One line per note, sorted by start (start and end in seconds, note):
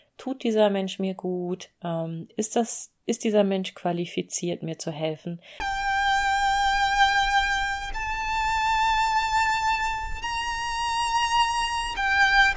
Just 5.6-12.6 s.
5.60 7.91 G5
7.94 10.22 A5
10.22 11.95 A#5
11.96 12.53 G5